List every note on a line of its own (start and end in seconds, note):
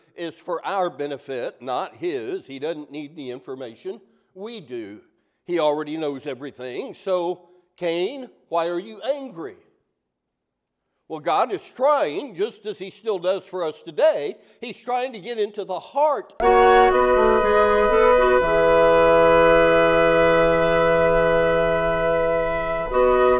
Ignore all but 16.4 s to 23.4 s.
16.40 16.90 A#3
16.40 17.41 F#4
16.40 16.92 C#5
16.40 16.90 F#5
16.90 17.15 B3
16.90 23.40 B4
16.90 18.40 D#5
17.15 17.40 A3
17.41 17.88 G#3
17.41 17.89 G#4
17.88 18.38 B3
17.88 18.14 A4
18.17 18.40 F#4
18.40 22.91 E3
18.40 22.90 G#4
18.40 22.90 E5
22.90 23.40 B3
22.90 23.40 F#4
22.90 23.40 D#5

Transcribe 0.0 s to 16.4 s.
is for our benefit, not his. He doesn't need the information. We do. He already knows everything. So, Cain, why are you angry? Well, God is trying, just as He still does for us today, He's trying to get into the heart